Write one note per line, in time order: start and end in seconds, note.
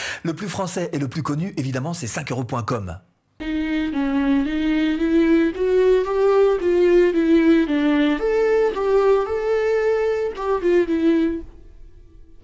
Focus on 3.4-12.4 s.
3.40 3.93 D#4
3.93 4.45 C#4
4.45 4.98 D#4
4.98 5.52 E4
5.55 6.04 F#4
6.04 6.58 G4
6.60 7.14 F4
7.14 7.67 E4
7.67 8.19 D4
8.19 8.73 A4
8.74 9.26 G4
9.26 10.33 A4
10.36 10.62 G4
10.62 10.87 F4
10.87 11.40 E4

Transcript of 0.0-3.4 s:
Le plus français et le plus connu, évidemment, c'est 5euros.com.